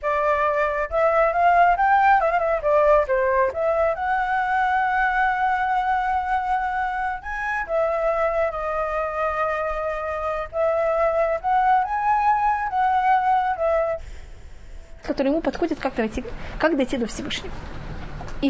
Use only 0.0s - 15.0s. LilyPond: \new Staff \with { instrumentName = "flute" } { \time 4/4 \tempo 4 = 137 d''2 e''4 f''4 | g''4 e''16 f''16 e''8 d''4 c''4 | e''4 fis''2.~ | fis''1~ |
fis''8 gis''4 e''2 dis''8~ | dis''1 | e''2 fis''4 gis''4~ | gis''4 fis''2 e''4 | }